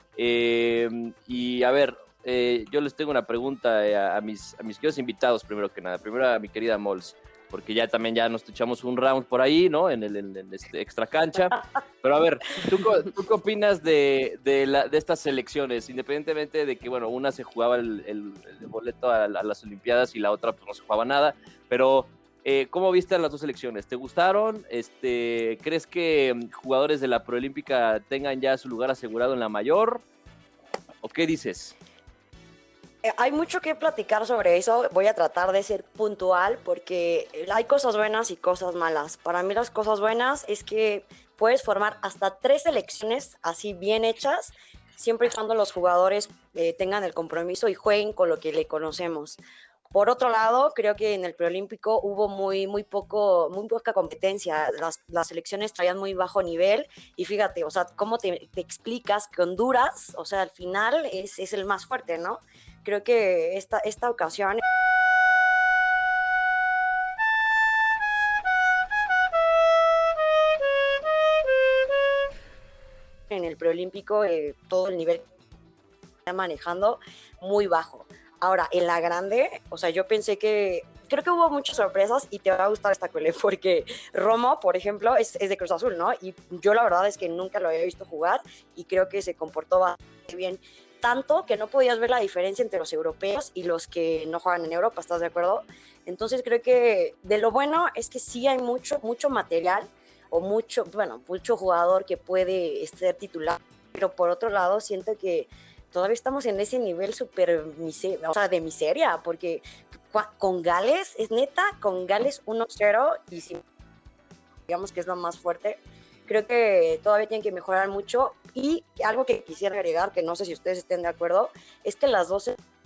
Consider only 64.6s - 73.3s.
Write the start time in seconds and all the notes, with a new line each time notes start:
64.60 F#5
67.17 A5
67.98 G#5
68.43 F#5
68.89 G#5
69.07 F#5
69.31 E5
70.15 D#5
70.59 C#5
71.02 D#5
71.44 C5
71.88 C#5